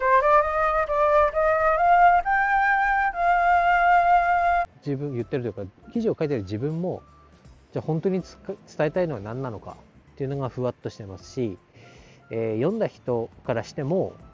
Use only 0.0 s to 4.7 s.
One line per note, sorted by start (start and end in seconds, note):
0.00 0.21 C5
0.21 0.42 D5
0.42 0.86 D#5
0.87 1.32 D5
1.32 1.77 D#5
1.77 2.21 F5
2.24 3.13 G5
3.13 4.65 F5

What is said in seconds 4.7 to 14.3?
自分言ってるというか記事を書いてる自分もじゃあ本当に伝えたいのは何なのかっていうのがふわっとしてますし、えー、読んだ人からしても